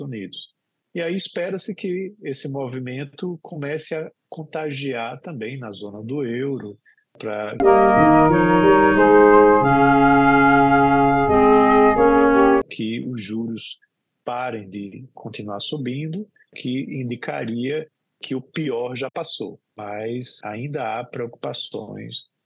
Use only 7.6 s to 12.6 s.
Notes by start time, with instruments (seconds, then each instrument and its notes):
7.60 tuba G3, clarinet A#3, saxophone A#4, flute D#5
7.96 tuba D#3
8.29 tuba F3, clarinet D#4, flute C#5
8.62 tuba G3
8.95 tuba G#3, saxophone G#4, flute C5
9.61 tuba C#3, clarinet C#4, flute F5
11.28 tuba G#3, clarinet C4, flute D#5
11.95 tuba A#3, clarinet C#4, flute C#5
12.29 saxophone G4